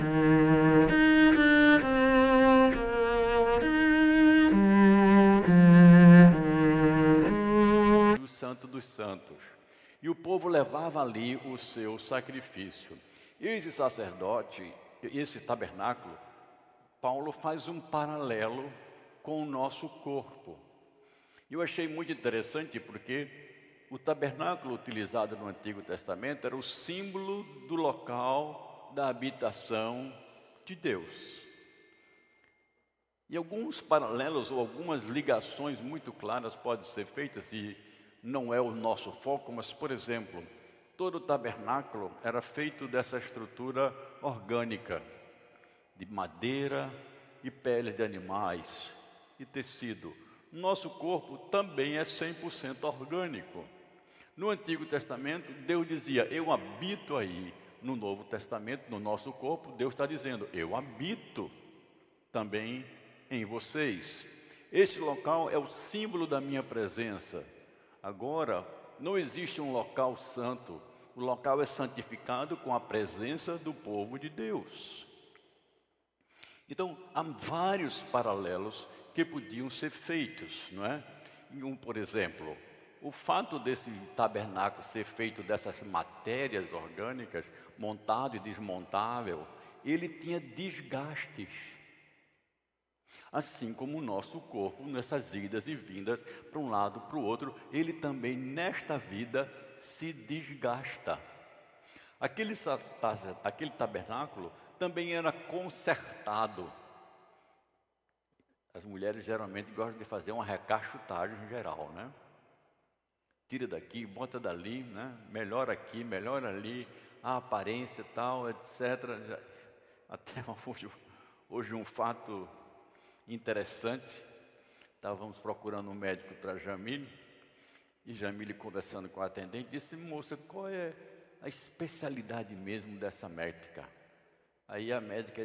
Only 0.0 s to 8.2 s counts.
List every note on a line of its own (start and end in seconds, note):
0.00 0.88 D#3
0.88 1.34 D#4
1.35 1.81 D4
1.81 2.71 C4
2.74 3.61 A#3
3.61 4.51 D#4
4.51 5.42 G3
5.46 6.31 F3
6.31 7.22 D#3
7.28 8.17 G#3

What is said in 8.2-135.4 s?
o santo dos santos. E o povo levava ali o seu sacrifício. Esse sacerdote, esse tabernáculo, Paulo faz um paralelo com o nosso corpo. Eu achei muito interessante porque o tabernáculo utilizado no Antigo Testamento era o símbolo do local da habitação de Deus. E alguns paralelos ou algumas ligações muito claras podem ser feitas, e não é o nosso foco, mas, por exemplo, todo o tabernáculo era feito dessa estrutura orgânica, de madeira e peles de animais e tecido. Nosso corpo também é 100% orgânico. No Antigo Testamento, Deus dizia: Eu habito aí. No Novo Testamento, no nosso corpo, Deus está dizendo: Eu habito também em vocês. Este local é o símbolo da minha presença. Agora, não existe um local santo, o local é santificado com a presença do povo de Deus. Então, há vários paralelos que podiam ser feitos, não é? Um, por exemplo, o fato desse tabernáculo ser feito dessas matérias orgânicas, montado e desmontável, ele tinha desgastes. Assim como o nosso corpo, nessas idas e vindas para um lado para o outro, ele também nesta vida se desgasta. Aquele, aquele tabernáculo também era consertado. As mulheres geralmente gostam de fazer uma recachutagem geral, né? Tira daqui, bota dali, né? Melhor aqui, melhor ali, a aparência tal, etc. Até hoje, hoje um fato interessante. Estávamos procurando um médico para Jamile, e Jamile conversando com a atendente, disse, moça, qual é a especialidade mesmo dessa médica? Aí a médica